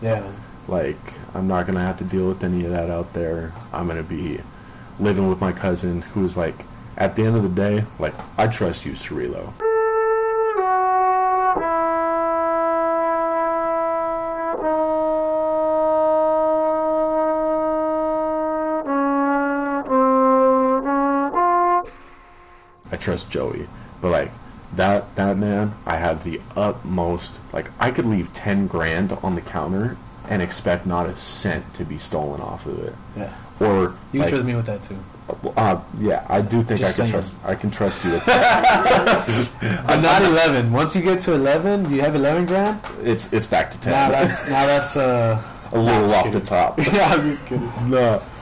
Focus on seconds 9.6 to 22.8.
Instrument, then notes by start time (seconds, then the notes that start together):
trombone
9.60 A4
10.56 F#4
11.58 E4
14.60 D#4
18.85 C#4
19.85 C4
20.82 C#4
21.34 F4